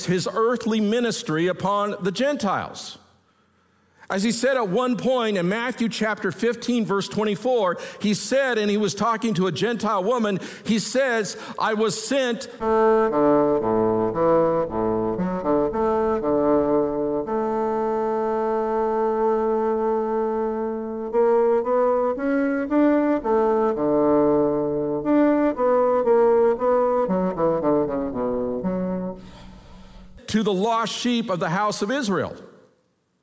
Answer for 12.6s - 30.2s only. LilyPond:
\new Staff \with { instrumentName = "bassoon" } { \time 4/4 \tempo 4 = 116 a4 d4 a,4 e4 | a,4 fis8 d8 a4 d4~ | d4 a2.~ | a1~ |
a8 ais4 b4 cis'4 d'8~ | d'8 a4 d2~ d8 | d'4 b4 ais4 b4 | fis8 e8 d8 cis8 b,4 fis4 | }